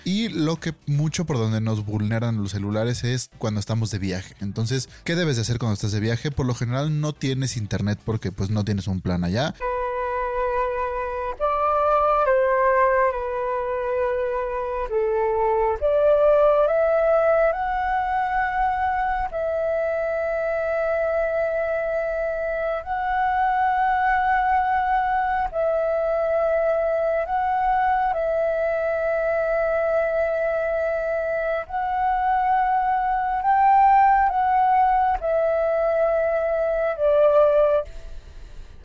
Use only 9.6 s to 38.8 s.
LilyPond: \new Staff \with { instrumentName = "flute" } { \time 4/4 \tempo 4 = 68 b'2 d''4 c''4 | b'2 a'4 d''4 | e''4 fis''2 e''4~ | e''2. fis''4~ |
fis''2 e''2 | fis''4 e''2.~ | e''4 fis''2 g''4 | fis''4 e''2 d''4 | }